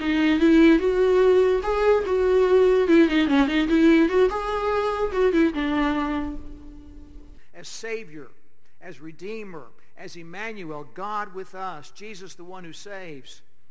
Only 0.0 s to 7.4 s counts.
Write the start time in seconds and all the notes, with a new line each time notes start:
0.00 D#4
0.39 E4
0.79 F#4
1.63 G#4
2.06 F#4
2.87 E4
3.08 D#4
3.27 C#4
3.47 D#4
3.68 E4
4.09 F#4
4.29 G#4
5.12 F#4
5.32 E4
5.53 D4